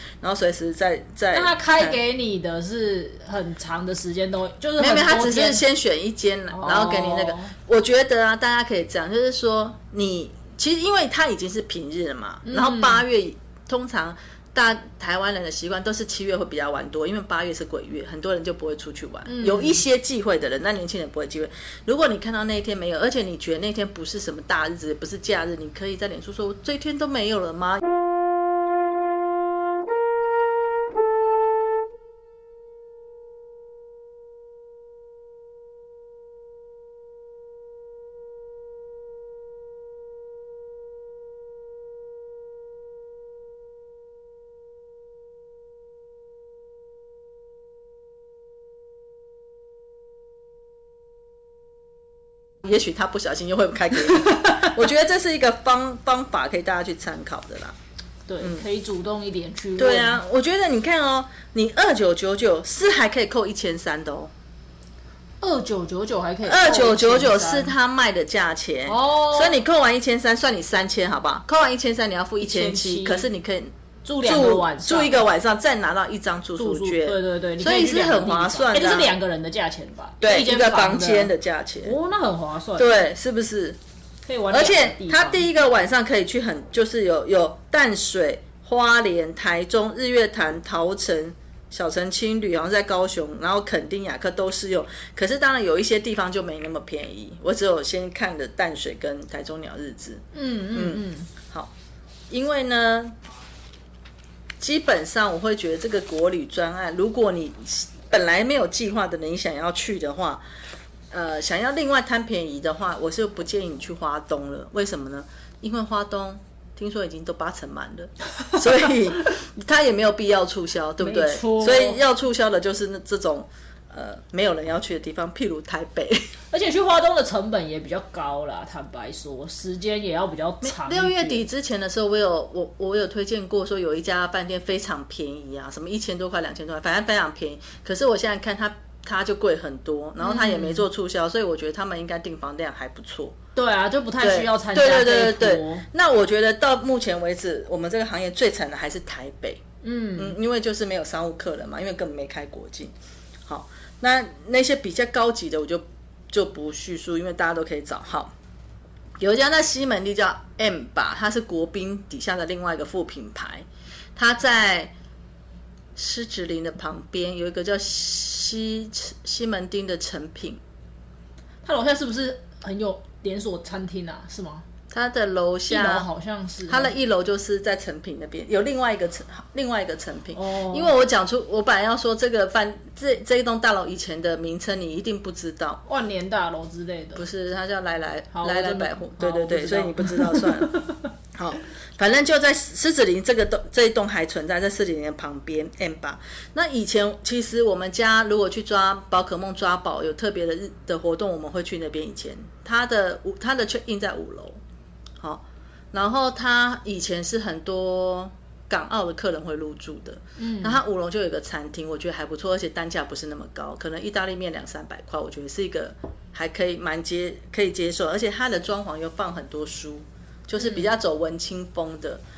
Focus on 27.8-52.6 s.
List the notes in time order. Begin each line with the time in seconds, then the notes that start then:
27.81 F4
29.87 A#4
30.94 A4
31.90 A#4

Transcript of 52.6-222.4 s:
也许他不小心又会开给你。我觉得这是一个方方法，可以大家去参考的啦。对，可以主动一点去问。对啊，我觉得你看哦，你二九九九是还可以扣一千三的哦。二九九九还可以，二九九九是他卖的价钱哦，所以你扣完一千三，算你三千，好不好？扣完一千三，你要付一千七，可是你可以住两个晚住一个晚上，再拿到一张住宿券，对对对，所以是很划算的。这是两个人的价钱吧？对，一个房间的价钱，哦，那很划算，对，是不是？可以玩，而且他第一个晚上可以去很，就是有有淡水、花莲、台中、日月潭、桃城。小城青旅，然后在高雄，然后垦丁、雅克都适用。可是当然有一些地方就没那么便宜。我只有先看的淡水跟台中鸟日子。嗯嗯嗯，好，因为呢，基本上我会觉得这个国旅专案，如果你本来没有计划的人，你想要去的话，呃，想要另外贪便宜的话，我是不建议你去花东了。为什么呢？因为花东。听说已经都八成满了，所以他也没有必要促销，对不对？所以要促销的就是那这种呃没有人要去的地方，譬如台北。而且去花东的成本也比较高啦，坦白说，时间也要比较长。六月底之前的时候，我有我我有推荐过，说有一家饭店非常便宜啊，什么一千多块、两千多块，反正非常便宜。可是我现在看它。它就贵很多，然后它也没做促销，所以我觉得他们应该订房量还不错。对啊，就不太需要参加对对对对那我觉得到目前为止，我们这个行业最惨的还是台北。嗯嗯，因为就是没有商务客人嘛，因为根本没开国境。好，那那些比较高级的，我就就不叙述，因为大家都可以找。好，有一家在西门町叫 M 吧，它是国宾底下的另外一个副品牌，它在。狮子林的旁边有一个叫西西门町的成品，它楼下是不是很有连锁餐厅啊？是吗？它的楼下好像是，它的一楼就是在成品那边有另外一个成另外一个成品。哦，因为我讲出我本来要说这个饭这这一栋大楼以前的名称你一定不知道，万年大楼之类的，不是它叫来来来来百货，对对对，所以你不知道算了。好。反正就在狮子林这个栋这一栋还存在在狮子林的旁边 M 吧。那以前其实我们家如果去抓宝可梦抓宝有特别的日的活动，我们会去那边。以前它的五它的确印在五楼，好，然后它以前是很多港澳的客人会入住的。嗯，那它五楼就有一个餐厅，我觉得还不错，而且单价不是那么高，可能意大利面两三百块，我觉得是一个还可以蛮接可以接受，而且它的装潢又放很多书。就是比较走文青风的，